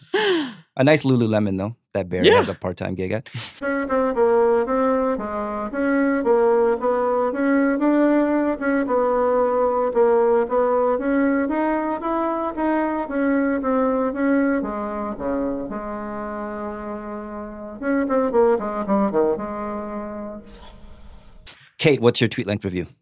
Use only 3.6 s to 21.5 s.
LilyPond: \new Staff \with { instrumentName = "bassoon" } { \time 4/4 \tempo 4 = 114 cis'8 c'8 ais4 c'4 gis4 | cis'4 ais4 b4 cis'4 | d'4. cis'8 b2 | ais4 b4 cis'4 dis'4 |
e'4 dis'4 cis'4 c'4 | cis'4 gis4 cis4 gis4~ | gis2. cis'8 c'8 | ais8 gis8 g8 dis8 gis2 | }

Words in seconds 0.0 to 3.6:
A nice Lululemon though that Barry Yeah. has a part-time gig at.